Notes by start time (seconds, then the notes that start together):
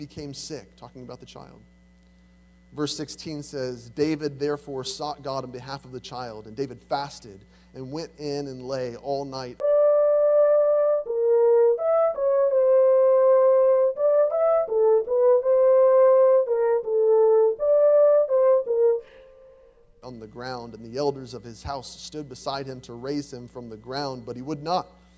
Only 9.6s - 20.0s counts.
9.60 D5
11.06 A#4
11.78 E5
12.15 C#5
12.50 C5
13.96 D5
14.30 E5
14.68 A4
15.06 B4
15.42 C5
16.47 A#4
16.83 A4
17.58 D5
18.28 C5
18.66 A#4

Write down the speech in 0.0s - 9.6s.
became sick," talking about the child. Verse 16 says, David therefore sought God on behalf of the child, and David fasted and went in and lay all night